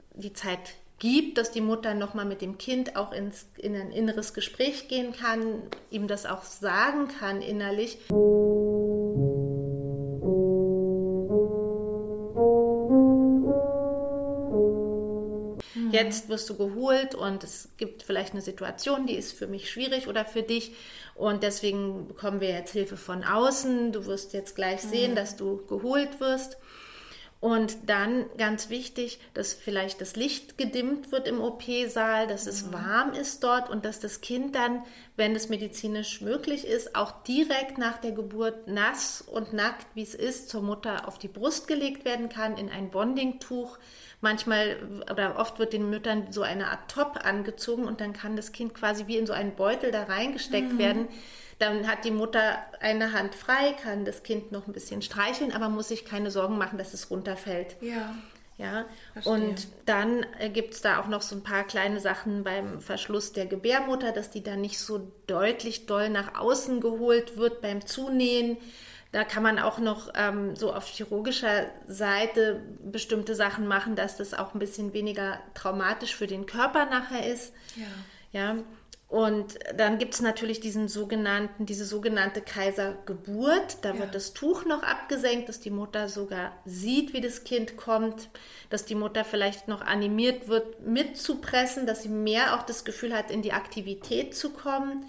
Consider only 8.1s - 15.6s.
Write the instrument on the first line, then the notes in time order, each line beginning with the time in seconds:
tuba
8.10 G#3
9.15 C#3
10.24 F#3
11.28 G#3
12.36 A#3
12.88 C4
13.45 C#4
14.50 G#3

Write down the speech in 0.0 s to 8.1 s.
die Zeit gibt, dass die Mutter nochmal mit dem Kind auch ins, in ein inneres Gespräch gehen kann, ihm das auch sagen kann innerlich.